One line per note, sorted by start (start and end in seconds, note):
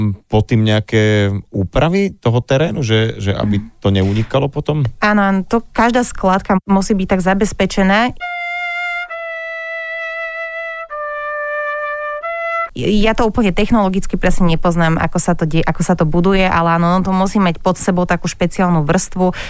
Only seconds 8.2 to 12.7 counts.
8.20 9.08 F5
9.09 10.88 E5
10.89 12.21 D5
12.21 12.66 E5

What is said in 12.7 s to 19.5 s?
Ja to úplne technologicky presne nepoznám, ako sa to, die, ako sa to buduje, ale áno, to musí mať pod sebou takú špeciálnu vrstvu